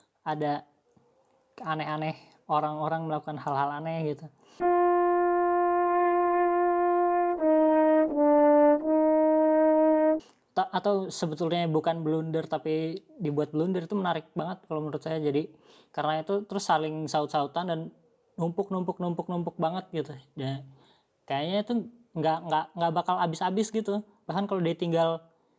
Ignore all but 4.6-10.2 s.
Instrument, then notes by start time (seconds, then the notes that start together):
horn
4.60 F4
7.38 D#4
8.09 D4
8.79 D#4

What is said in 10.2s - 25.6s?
Atau sebetulnya bukan blunder tapi dibuat blunder itu menarik banget kalau menurut saya. Jadi karena itu terus saling saut-sautan dan numpuk numpuk numpuk numpuk banget gitu. Ya kayaknya itu nggak nggak nggak bakal habis-habis gitu. Bahkan kalau dia tinggal